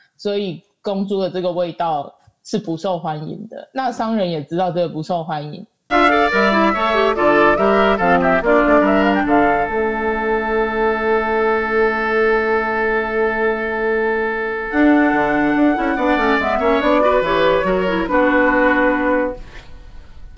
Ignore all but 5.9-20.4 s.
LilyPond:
<<
  \new Staff \with { instrumentName = "flute" } { \time 4/4 \tempo 4 = 143 f''4 e''2 d''4 | e''4 f''8 e''8 d''4 e''8 f''16 g''16 | f''4 e''2.~ | e''1~ |
e''1~ | e''4 fis''2.~ | fis''4 e''4 d''4 cis''4~ | cis''4 b'2. | }
  \new Staff \with { instrumentName = "oboe" } { \time 4/4 e''8 d''4. cis''4 a'4 | ais'4 a'8 g'8 f'4 ais'4 | a'1~ | a'1~ |
a'1~ | a'1 | d''4. cis''4 b'4. | ais'4 fis'2. | }
  \new Staff \with { instrumentName = "clarinet" } { \time 4/4 f'8 a'8 ais'8 e'8 a'8 g'8 f'4 | g'4 c'4 d'2~ | d'4 cis'2.~ | cis'1~ |
cis'1~ | cis'4 d'2~ d'8 e'8 | d'8 cis'8 b8 cis'8 d'8 fis'8 g'4 | fis'8 e'8 d'2. | }
  \new Staff \with { instrumentName = "bassoon" } { \time 4/4 d'4 g4 a4 d4 | g4 f4 ais8 a8 g4 | d4 a2.~ | a1~ |
a1~ | a4 d'4 d4 d'8 cis'8 | b8 a8 gis8 ais8 b4 e4 | fis4 b2. | }
>>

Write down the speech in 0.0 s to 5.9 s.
所以公猪的这个味道是不受欢迎的。那商人也知道这个不受欢迎，